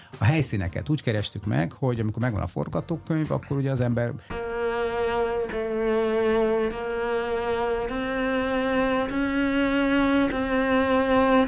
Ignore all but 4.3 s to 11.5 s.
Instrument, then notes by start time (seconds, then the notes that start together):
cello
4.30 A#3
5.52 A3
6.71 A#3
7.89 C4
9.09 C#4
10.31 C4